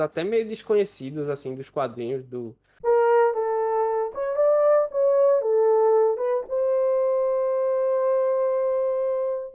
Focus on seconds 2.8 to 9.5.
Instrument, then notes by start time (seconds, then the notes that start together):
horn
2.83 A#4
3.34 A4
4.14 C#5
4.36 D5
4.91 C#5
5.41 A4
6.17 B4
6.48 C5